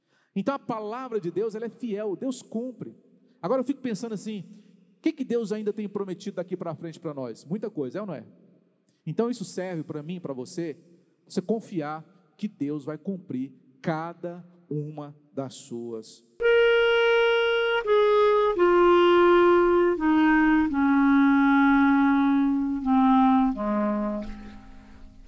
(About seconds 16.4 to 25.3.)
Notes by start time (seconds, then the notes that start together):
16.40 A#4
17.84 G#4
18.56 F4
19.96 D#4
20.69 C#4
22.82 C4
23.52 G#3